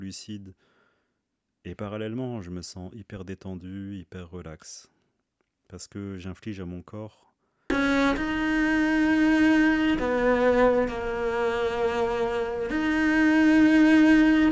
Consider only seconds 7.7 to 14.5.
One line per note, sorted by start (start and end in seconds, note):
7.70 8.15 C#4
8.16 9.98 D#4
9.99 10.88 B3
10.88 12.70 A#3
12.70 14.51 D#4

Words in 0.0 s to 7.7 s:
lucide. Et parallèlement, je me sens hyper détendu, hyper relax parce que j'inflige à mon corps